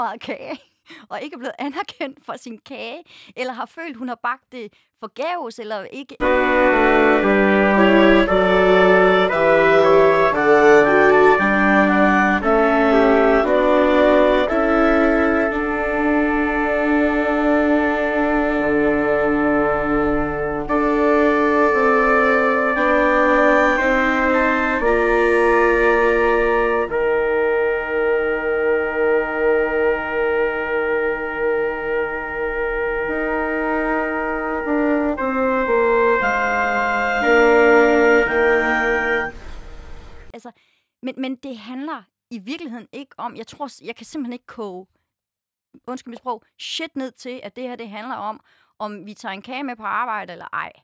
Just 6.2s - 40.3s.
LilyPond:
<<
  \new Staff \with { instrumentName = "clarinet" } { \time 4/4 \tempo 4 = 58 b'4. cis''8 d''4 e''4 | fis''8 g''16 a''16 g''8 fis''8 e''4 d''4 | e''4 fis''2.~ | fis''1 |
g''4. a''8 ais''2 | g''1~ | g''1~ | g''4 f''2 g''4 | }
  \new Staff \with { instrumentName = "trumpet" } { \time 4/4 fis'4 g'4 a'4 b'8 cis''8 | d''2 a'8 g'8 fis'4 | a'1~ | a'2 d''2~ |
d''4 c''4 d''2 | ais'1~ | ais'1 | c''2 ais'2 | }
  \new Staff \with { instrumentName = "viola" } { \time 4/4 d'4. e'8 fis'4 g'4 | a'8 fis'8 d'4 cis'4 d'4 | e'4 d'2.~ | d'2 a'2 |
d'4 dis'4 f'2 | dis'1~ | dis'1~ | dis'2 d'4 ais4 | }
  \new Staff \with { instrumentName = "bassoon" } { \time 4/4 b8 a8 g4 fis4 e4 | d4 g4 a4 b4 | cis'4 d'2. | d2 d'4 c'4 |
b4 c'4 ais2 | dis1~ | dis2 dis'4. d'8 | c'8 ais8 gis4 ais4 dis4 | }
>>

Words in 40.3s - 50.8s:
Altså, men, men det handler i virkeligheden ikke om, jeg tror, jeg kan simpelthen ikke koge, undskyld mit sprog, shit ned til, at det her, det handler om, om vi tager en kage med på arbejde eller ej.